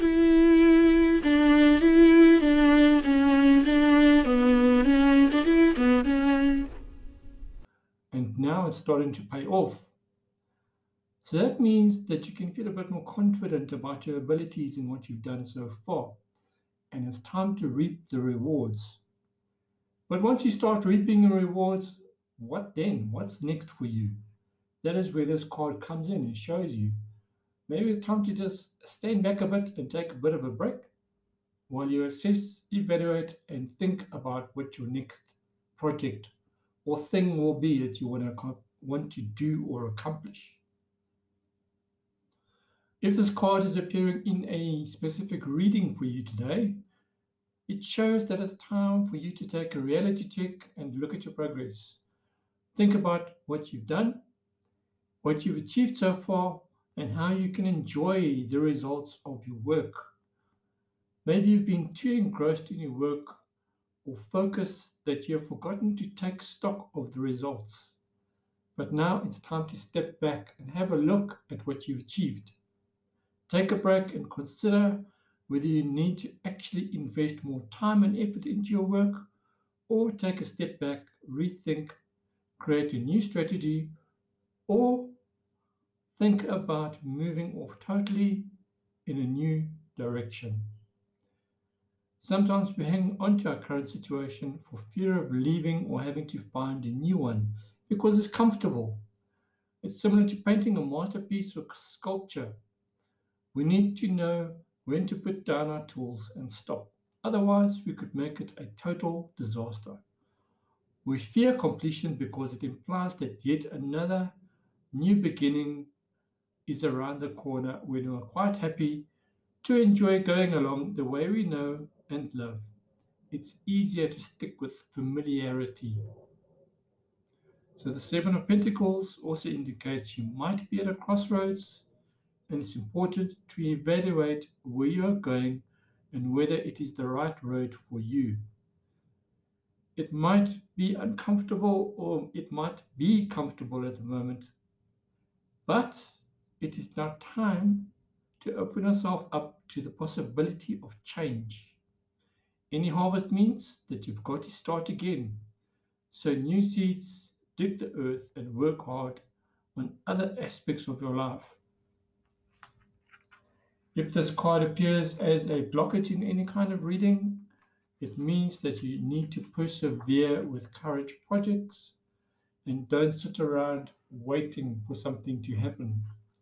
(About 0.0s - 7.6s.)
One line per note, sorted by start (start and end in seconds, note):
0.00 1.21 E4
1.23 1.81 D4
1.81 2.40 E4
2.40 3.01 D4
3.04 3.64 C#4
3.65 4.25 D4
4.25 4.84 B3
4.84 5.29 C#4
5.32 5.45 D4
5.45 5.75 E4
5.76 6.04 B3
6.04 6.65 C#4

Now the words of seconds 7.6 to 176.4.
And now it's starting to pay off. So that means that you can feel a bit more confident about your abilities and what you've done so far. And it's time to reap the rewards. But once you start reaping the rewards, what then? What's next for you? That is where this card comes in and shows you maybe it's time to just stand back a bit and take a bit of a break while you assess, evaluate, and think about what your next project or thing will be that you want to want to do or accomplish. If this card is appearing in a specific reading for you today, it shows that it's time for you to take a reality check and look at your progress. Think about what you've done, what you've achieved so far, and how you can enjoy the results of your work. Maybe you've been too engrossed in your work or focus that you have forgotten to take stock of the results. But now it's time to step back and have a look at what you've achieved. Take a break and consider whether you need to actually invest more time and effort into your work or take a step back, rethink, create a new strategy, or think about moving off totally in a new direction. Sometimes we hang on to our current situation for fear of leaving or having to find a new one because it's comfortable. It's similar to painting a masterpiece or sculpture. We need to know when to put down our tools and stop. Otherwise, we could make it a total disaster. We fear completion because it implies that yet another new beginning is around the corner when we're quite happy to enjoy going along the way we know and love. It's easier to stick with familiarity. So the Seven of Pentacles also indicates you might be at a crossroads, and it's important to evaluate where you are going and whether it is the right road for you. It might be uncomfortable or it might be comfortable at the moment, but it is now time to open ourselves up to the possibility of change. Any harvest means that you've got to start again. So, new seeds, dig the earth, and work hard on other aspects of your life. If this card appears as a blockage in any kind of reading, it means that you need to persevere with courage projects and don't sit around waiting for something to happen.